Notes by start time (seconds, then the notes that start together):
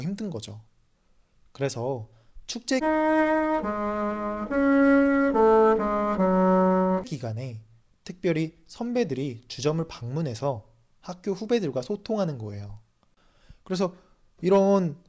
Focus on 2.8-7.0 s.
2.80 D#4
3.62 G#3
4.49 C#4
5.33 A3
5.78 G#3
6.17 F#3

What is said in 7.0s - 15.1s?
기간에 특별히 선배들이 주점을 방문해서 학교 후배들과 소통하는 거예요. 그래서 이런